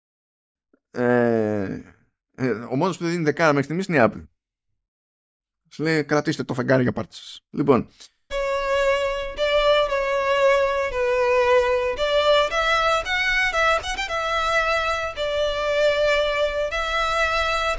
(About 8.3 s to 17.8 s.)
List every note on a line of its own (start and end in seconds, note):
8.30 9.36 C#5
9.37 9.88 D5
9.88 10.91 C#5
10.91 11.96 B4
11.97 12.50 D5
12.50 13.03 E5
13.05 13.52 F#5
13.52 13.79 E5
13.83 13.96 F#5
13.96 14.08 G5
14.08 15.13 E5
15.16 16.71 D5
16.71 17.76 E5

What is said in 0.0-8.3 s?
Ε, ε, ο μόνος που δεν δίνει δεκάρα μέχρι στιγμής είναι η Apple. Σου λέει κρατήστε το φεγγάρι για πάρτη σας. Λοιπόν,